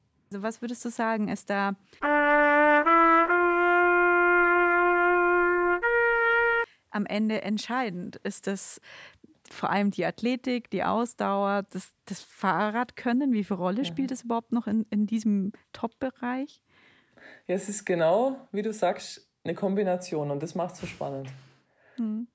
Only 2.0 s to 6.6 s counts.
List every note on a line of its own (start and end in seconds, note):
2.03 2.85 D4
2.85 3.27 E4
3.28 5.81 F4
5.81 6.64 A#4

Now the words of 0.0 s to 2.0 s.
Also was würdest du sagen, ist da